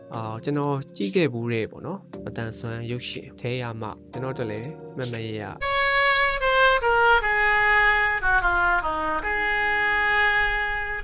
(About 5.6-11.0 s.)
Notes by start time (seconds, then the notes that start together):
5.60 C#5
6.40 C5
6.81 A#4
7.21 G#4
8.21 F#4
8.41 F4
8.81 D#4
9.22 G#4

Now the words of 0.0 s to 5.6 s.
အာကျွန်တော်ကြည့်ခဲ့ဘူးတဲ့ပေါ့နော်မတန်ဆွမ်းရုပ်ရှင်ထဲရမှကျွန်တော်တို့လည်းမမရရ